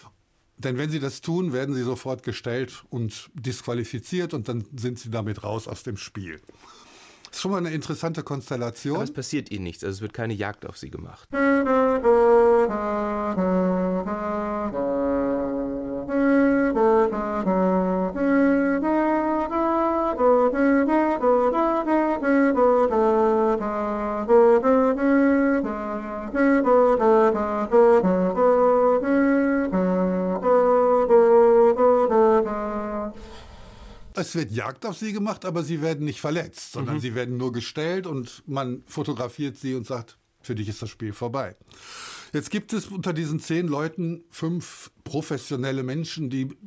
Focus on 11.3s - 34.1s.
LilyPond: \new Staff \with { instrumentName = "bassoon" } { \time 4/4 \tempo 4 = 88 cis'8 c'8 ais4 gis4 fis4 | gis4 cis2 cis'4 | a8 gis8 fis4 cis'4 dis'4 | e'4 b8 cis'8 dis'8 b8 e'8 dis'8 |
cis'8 b8 a4 gis4 ais8 c'8 | cis'4 gis4 cis'8 b8 a8 gis8 | ais8 fis8 b4 cis'4 fis4 | b4 ais4 b8 a8 gis4 | }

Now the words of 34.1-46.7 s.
Es wird Jagd auf sie gemacht, aber sie werden nicht verletzt, sondern mhm. sie werden nur gestellt und man fotografiert sie und sagt, für dich ist das Spiel vorbei. Jetzt gibt es unter diesen zehn Leuten fünf professionelle Menschen, die